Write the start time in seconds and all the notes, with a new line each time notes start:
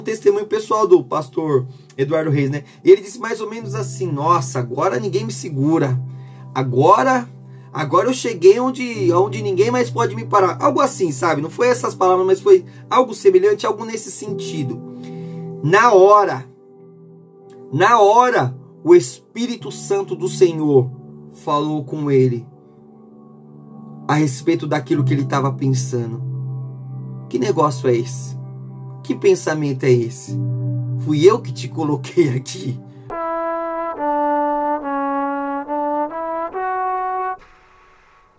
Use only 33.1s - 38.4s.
33.10 E4
33.96 D4
34.80 C#4
35.66 D4
36.09 E4
36.52 F#4